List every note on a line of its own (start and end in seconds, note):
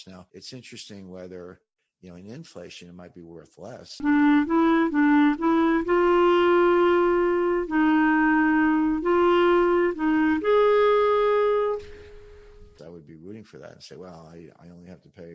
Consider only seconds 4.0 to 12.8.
4.00 4.46 D4
4.46 4.90 E4
4.90 5.35 D4
5.38 5.84 E4
5.85 7.67 F4
7.67 9.02 D#4
9.02 9.93 F4
9.94 10.40 D#4
10.41 11.78 G#4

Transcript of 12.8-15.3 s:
I would be rooting for that and say, well, I, I only have to pay